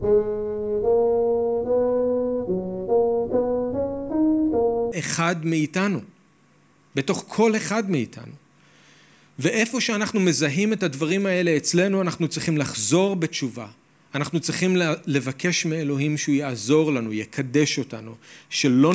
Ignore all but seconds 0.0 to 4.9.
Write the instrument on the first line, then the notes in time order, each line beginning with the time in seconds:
tuba
0.01 G#3
0.82 A#3
1.64 B3
2.47 F#3
2.88 A#3
3.31 B3
3.72 C#4
4.10 D#4
4.52 A#3